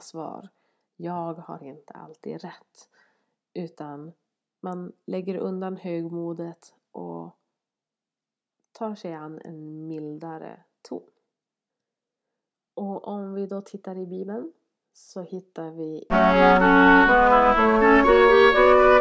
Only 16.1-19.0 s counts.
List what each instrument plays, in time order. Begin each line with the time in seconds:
16.10 bassoon F#3, clarinet A3, oboe C#4, flute F#4
16.31 flute G#4
16.39 clarinet B3
16.59 clarinet C#4, oboe F#4, flute A4
17.05 bassoon G#3, clarinet B3, flute B4
17.30 oboe E4
17.55 bassoon A3, clarinet A3, flute C#5
17.80 clarinet C#4, oboe A4
18.03 bassoon A#3, clarinet F#4, oboe C#5
18.28 clarinet G4
18.52 bassoon B3, clarinet F#4, flute D5
18.78 oboe B4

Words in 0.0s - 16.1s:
svar. Jag har inte alltid rätt. Utan man lägger undan högmodet och tar sig an en mildare ton. Och om vi då tittar i Bibeln så hittar vi